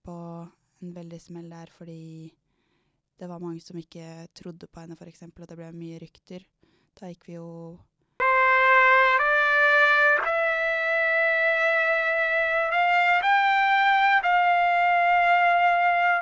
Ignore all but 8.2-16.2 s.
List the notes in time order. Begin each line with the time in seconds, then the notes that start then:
8.20 C5
9.18 D5
10.25 E5
12.71 F5
13.22 G5
14.23 F5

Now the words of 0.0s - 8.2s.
på en veldig smell der fordi det var mange som ikke trodde på henne, f.eks., og det ble mye rykter. Da gikk vi jo